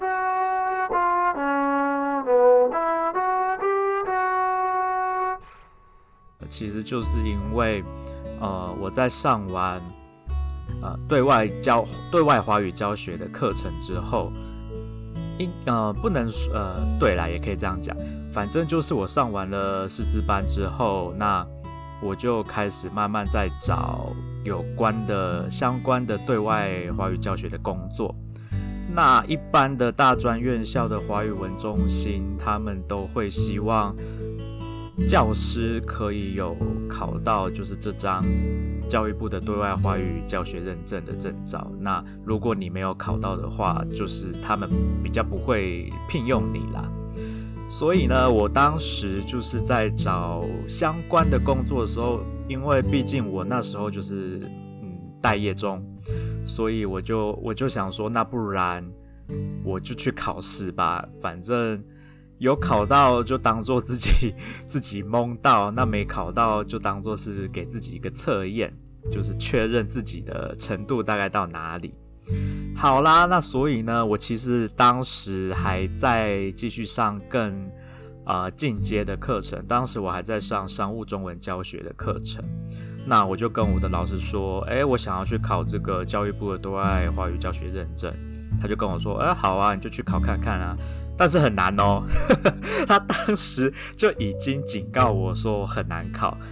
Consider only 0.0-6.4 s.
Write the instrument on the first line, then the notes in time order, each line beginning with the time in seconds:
trombone
0.00 F#4
0.92 F4
1.35 C#4
2.24 B3
2.72 E4
3.14 F#4
3.60 G4
4.05 F#4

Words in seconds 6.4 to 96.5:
其实就是因为，呃，我在上完呃对外教对外华语教学的课程之后，应呃不能呃对啦，也可以这样讲，反正就是我上完了师资班之后，那我就开始慢慢在找有关的相关的对外华语教学的工作。那一般的大专院校的华语文中心，他们都会希望教师可以有考到就是这张教育部的对外华语教学认证的证照。那如果你没有考到的话，就是他们比较不会聘用你啦。所以呢，我当时就是在找相关的工作的时候，因为毕竟我那时候就是嗯待业中。所以我就我就想说，那不然我就去考试吧，反正有考到就当做自己自己蒙到，那没考到就当做是给自己一个测验，就是确认自己的程度大概到哪里。好啦，那所以呢，我其实当时还在继续上更啊进阶的课程，当时我还在上商务中文教学的课程。那我就跟我的老师说，诶、欸，我想要去考这个教育部的对外华语教学认证。他就跟我说，哎、好啊，你就去考看看啊，但是很难哦。他当时就已经警告我说很难考。